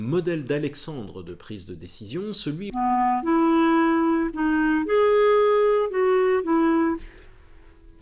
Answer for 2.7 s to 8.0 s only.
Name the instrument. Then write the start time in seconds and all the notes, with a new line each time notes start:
clarinet
2.70 B3
3.23 E4
4.33 D#4
4.85 G#4
5.89 F#4
6.43 E4